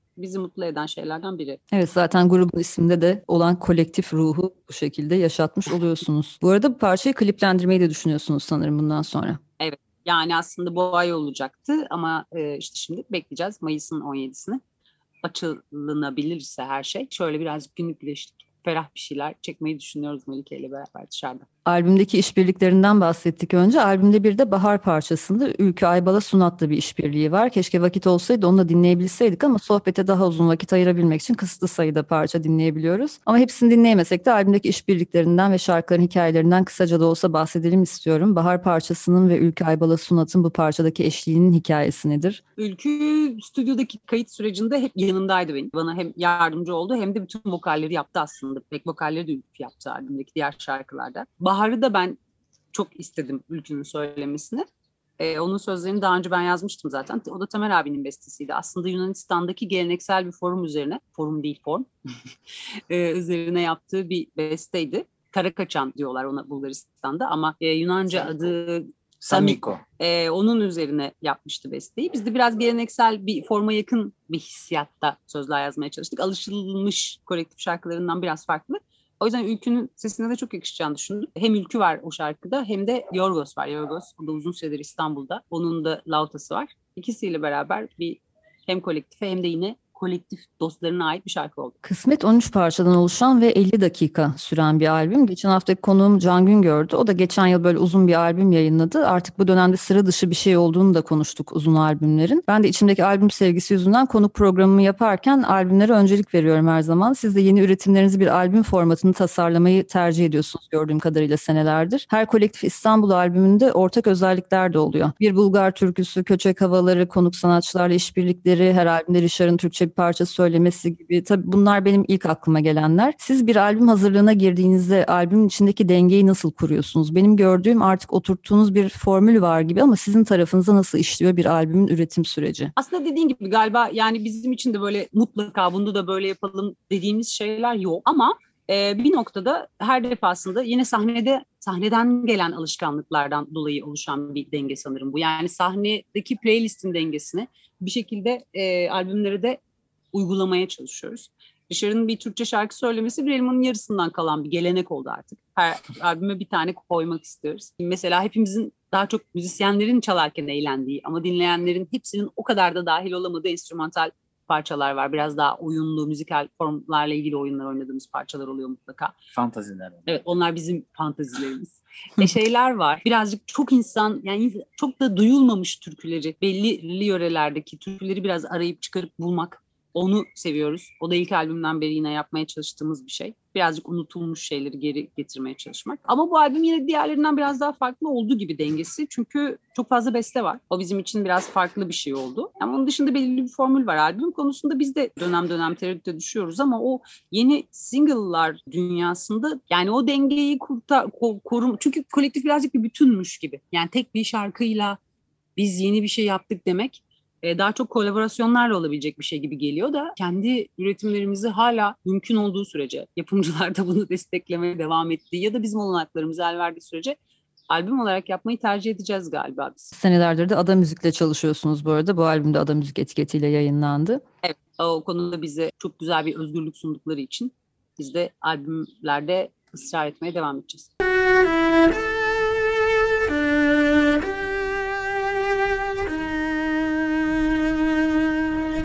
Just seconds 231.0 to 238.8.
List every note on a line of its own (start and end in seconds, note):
231.00 231.44 F#4
231.44 231.90 E4
231.91 233.28 A4
233.28 234.20 D4
234.22 236.06 G4
236.07 238.84 D#4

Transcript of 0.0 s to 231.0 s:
bizi mutlu eden şeylerden biri. Evet zaten grubun isminde de olan kolektif ruhu bu şekilde yaşatmış oluyorsunuz. Bu arada bu parçayı kliplendirmeyi de düşünüyorsunuz sanırım bundan sonra. Evet yani aslında bu ay olacaktı ama e, işte şimdi bekleyeceğiz Mayıs'ın 17'sini. Açılınabilirse her şey. Şöyle birazcık günlük güneşlik ferah bir şeyler çekmeyi düşünüyoruz Melike ile beraber dışarıda. Albümdeki işbirliklerinden bahsettik önce. Albümde bir de Bahar parçasında Ülkü Aybala Sunat'la bir işbirliği var. Keşke vakit olsaydı onu da dinleyebilseydik ama sohbete daha uzun vakit ayırabilmek için kısıtlı sayıda parça dinleyebiliyoruz. Ama hepsini dinleyemesek de albümdeki işbirliklerinden ve şarkıların hikayelerinden kısaca da olsa bahsedelim istiyorum. Bahar parçasının ve Ülkü Aybala Sunat'ın bu parçadaki eşliğinin hikayesi nedir? Ülkü stüdyodaki kayıt sürecinde hep yanındaydı benim. Bana hem yardımcı oldu hem de bütün vokalleri yaptı aslında. Pek vokalleri de Ülkü yaptı albümdeki diğer şarkılarda. Bahar Bahar'ı da ben çok istedim Ülkü'nün söylemesini. Ee, onun sözlerini daha önce ben yazmıştım zaten. O da Tamer abinin bestesiydi. Aslında Yunanistan'daki geleneksel bir forum üzerine, forum değil form, ee, üzerine yaptığı bir besteydi. Kara kaçan diyorlar ona Bulgaristan'da ama e, Yunanca Samiko. adı Samiko. Ee, onun üzerine yapmıştı besteyi. Biz de biraz geleneksel bir forma yakın bir hissiyatta sözler yazmaya çalıştık. Alışılmış kolektif şarkılarından biraz farklı. O yüzden Ülkü'nün sesine de çok yakışacağını düşündüm. Hem Ülkü var o şarkıda hem de Yorgos var. Yorgos o da uzun süredir İstanbul'da. Onun da lautası var. İkisiyle beraber bir hem kolektife hem de yine kolektif dostlarına ait bir şarkı oldu. Kısmet 13 parçadan oluşan ve 50 dakika süren bir albüm. Geçen hafta konuğum Can Gün gördü. O da geçen yıl böyle uzun bir albüm yayınladı. Artık bu dönemde sıra dışı bir şey olduğunu da konuştuk uzun albümlerin. Ben de içimdeki albüm sevgisi yüzünden konuk programımı yaparken albümlere öncelik veriyorum her zaman. Siz de yeni üretimlerinizi bir albüm formatını tasarlamayı tercih ediyorsunuz gördüğüm kadarıyla senelerdir. Her kolektif İstanbul albümünde ortak özellikler de oluyor. Bir Bulgar türküsü, köçek havaları, konuk sanatçılarla işbirlikleri, her albümde Richard'ın Türkçe bir parça söylemesi gibi. Tabii bunlar benim ilk aklıma gelenler. Siz bir albüm hazırlığına girdiğinizde albümün içindeki dengeyi nasıl kuruyorsunuz? Benim gördüğüm artık oturttuğunuz bir formül var gibi ama sizin tarafınıza nasıl işliyor bir albümün üretim süreci? Aslında dediğin gibi galiba yani bizim için de böyle mutlaka bunu da böyle yapalım dediğimiz şeyler yok ama e, bir noktada her defasında yine sahnede sahneden gelen alışkanlıklardan dolayı oluşan bir denge sanırım bu. Yani sahnedeki playlistin dengesini bir şekilde e, albümlere de uygulamaya çalışıyoruz. Richard'ın bir Türkçe şarkı söylemesi bir elmanın yarısından kalan bir gelenek oldu artık. Her albüme bir tane koymak istiyoruz. Mesela hepimizin daha çok müzisyenlerin çalarken eğlendiği ama dinleyenlerin hepsinin o kadar da dahil olamadığı enstrümantal parçalar var. Biraz daha oyunlu, müzikal formlarla ilgili oyunlar oynadığımız parçalar oluyor mutlaka. Fantaziler. Evet onlar bizim fantazilerimiz. e şeyler var. Birazcık çok insan yani çok da duyulmamış türküleri belli yörelerdeki türküleri biraz arayıp çıkarıp bulmak Onu seviyoruz. O da ilk albümden beri yine yapmaya çalıştığımız bir şey. Birazcık unutulmuş şeyleri geri getirmeye çalışmak. Ama bu albüm yine diğerlerinden biraz daha farklı oldu gibi dengesi. Çünkü çok fazla beste var. O bizim için biraz farklı bir şey oldu. Ama onun dışında belirli bir formül var. Albüm konusunda biz de dönem dönem tereddüte düşüyoruz ama o yeni single'lar dünyasında yani o dengeyi kurtar, korum. Çünkü kolektif birazcık bir bütünmüş gibi. Yani tek bir şarkıyla biz yeni bir şey yaptık demek e, daha çok kolaborasyonlarla olabilecek bir şey gibi geliyor da kendi üretimlerimizi hala mümkün olduğu sürece yapımcılar da bunu desteklemeye devam ettiği ya da bizim olanaklarımız el verdiği sürece albüm olarak yapmayı tercih edeceğiz galiba biz. Senelerdir de Ada Müzik'le çalışıyorsunuz bu arada. Bu albümde Ada Müzik etiketiyle yayınlandı. Evet, o konuda bize çok güzel bir özgürlük sundukları için biz de albümlerde ısrar etmeye devam edeceğiz.